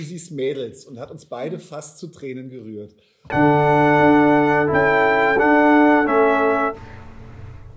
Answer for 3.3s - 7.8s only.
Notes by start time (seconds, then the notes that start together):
3.30 D3 D4 A4 F#5
3.99 D4
4.67 C#4 E4
4.73 G5
5.38 D4 F#5
6.05 A3 C#4 E5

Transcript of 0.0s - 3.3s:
Susis Mädels und hat uns beide fast zu Tränen gerührt.